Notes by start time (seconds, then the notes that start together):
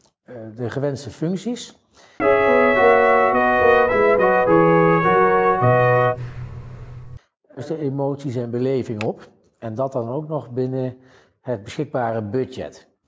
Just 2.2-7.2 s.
2.20 C#4 G#4 C#5 E5
2.47 B3
2.75 A#3 F#4
3.32 B3 B4 D#5
3.61 A#3
3.88 G#3 E4 E5
4.16 F#3 F#4 D#5
4.46 E3 G#4 C#5
5.02 F#3 F#4 A#4
5.60 B2 B4 D#5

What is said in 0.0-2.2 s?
eh, de gewenste functies,